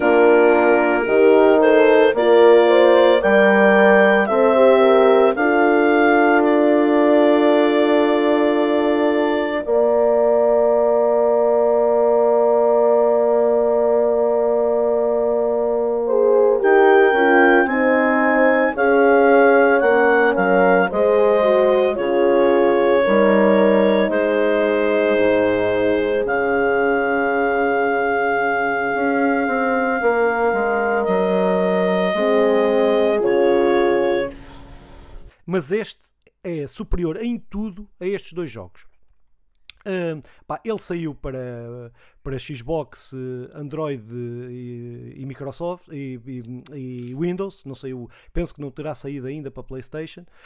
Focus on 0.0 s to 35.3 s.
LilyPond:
<<
  \new Staff \with { instrumentName = "clarinet" } { \time 4/4 \tempo 4 = 56 ais'4. c''8 d''4 g''4 | e''4 f''4 d''2~ | d''4 f''2.~ | f''2.~ f''8 g''8~ |
g''8 gis''4 f''4 fis''8 f''8 dis''8~ | dis''8 cis''2 c''4.~ | c''8 f''2.~ f''8~ | f''4 dis''2 cis''4 | }
  \new Staff \with { instrumentName = "horn" } { \time 4/4 f'4 g'8 a'8 ais'8 c''8 d''4 | c''8 ais'8 a'2.~ | a'4 d''2.~ | d''2. c''8 ais'8~ |
ais'8 c''4 cis''4. ais'8 c''8~ | c''8 gis'4 ais'4 gis'4.~ | gis'1 | ais'2 gis'2 | }
  \new Staff \with { instrumentName = "horn" } { \time 4/4 d'4 dis'4 f'4 ais'4 | a'16 g'8. f'2.~ | f'4 ais'2.~ | ais'2. gis'8 g'8 |
f'8 dis'4 gis'4 cis'4 gis'8 | fis'8 f'4 dis'2~ dis'8~ | dis'8 cis'2.~ cis'8~ | cis'2 c'4 f'4 | }
  \new Staff \with { instrumentName = "bassoon" } { \time 4/4 ais4 dis4 ais4 g4 | c'4 d'2.~ | d'4 ais2.~ | ais2.~ ais8 dis'8 |
cis'8 c'4 cis'4 ais8 fis8 gis8~ | gis8 cis4 g4 gis4 gis,8~ | gis,8 cis2~ cis8 cis'8 c'8 | ais8 gis8 fis4 gis4 cis4 | }
>>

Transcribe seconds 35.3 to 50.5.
mas este é superior em tudo a estes dois jogos. Uh, pá, ele saiu para, para Xbox, Android e, e Microsoft e, e, e, Windows. Não saiu, penso que não terá saído ainda para PlayStation.